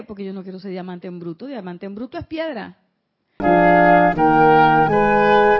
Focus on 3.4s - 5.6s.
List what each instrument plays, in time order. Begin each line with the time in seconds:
3.40 tuba F3, horn D4, oboe G#4, flute F5
4.12 tuba D#3, horn A#3, oboe A#4, flute G5
4.86 tuba G#3, horn G#3, oboe B4, flute G#5